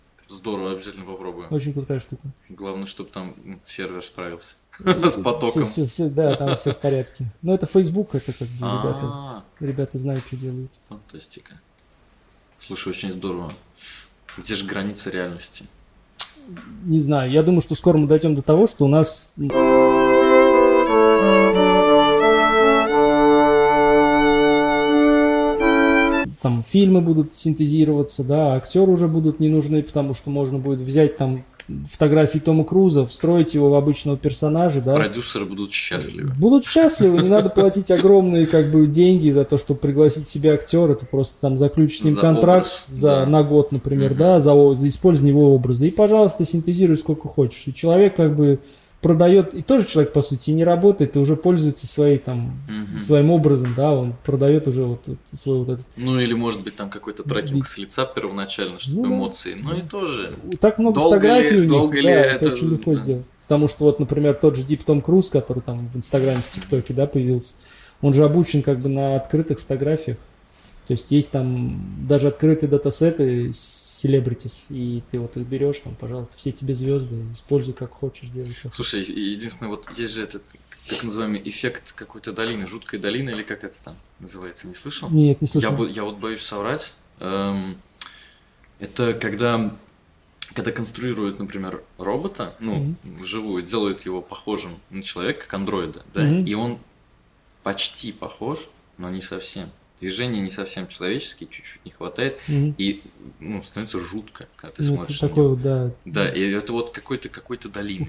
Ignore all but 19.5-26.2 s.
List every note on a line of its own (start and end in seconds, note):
19.50 20.18 C3
19.50 21.52 E4
19.50 20.86 G4
19.50 20.85 C5
20.18 20.51 C4
20.51 20.84 B3
20.86 21.19 A3
20.86 26.24 A4
20.86 21.53 C#5
21.19 21.52 G3
21.52 21.85 F#3
21.52 22.54 D4
21.52 22.20 D5
21.85 22.19 D3
22.20 22.88 A3
22.20 22.86 E5
22.57 22.87 C#4
22.86 24.87 D3
22.86 25.56 D4
22.86 25.56 F#5
24.87 25.54 D4
25.56 26.24 C#4
25.56 26.23 E4
25.56 26.10 G5
26.12 26.24 A5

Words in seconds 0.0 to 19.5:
Здорово, обязательно попробую. Очень крутая штука. Главное, чтобы там ну, сервер справился с потоком. Все, все, да, там все в порядке. Но это Facebook, это как бы ребята, ребята знают, что делают. Фантастика. Слушай, очень здорово. Где же граница реальности? Не знаю, я думаю, что скоро мы дойдем до того, что у нас